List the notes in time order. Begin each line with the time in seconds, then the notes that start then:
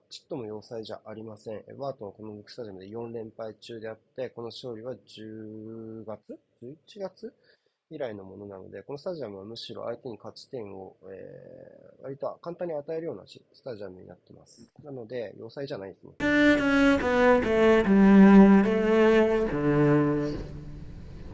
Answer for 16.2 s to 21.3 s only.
16.20 D4
16.58 C#4
17.01 B3
17.43 A3
17.85 G3
18.64 A3
19.51 D3